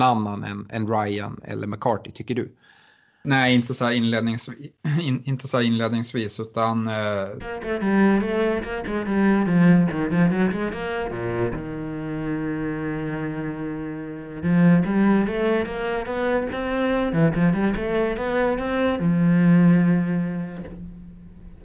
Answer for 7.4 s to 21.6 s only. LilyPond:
\new Staff \with { instrumentName = "cello" } { \time 4/4 \tempo 4 = 145 ais8 a8 g4 a4 ais8 gis8 | g4 f4 dis8 f8 fis8 gis8 | ais4 ais,4 dis2~ | dis1~ |
dis4 f4 g4 a4 | ais4 b4 c'4. e8 | f8 g8 a4 b4 c'4 | f1 | }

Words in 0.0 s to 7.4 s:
annan än, än, Ryan eller McCarthy, tycker du? Nej, inte så här inledningsvis, in, inte så inledningsvis utan eh,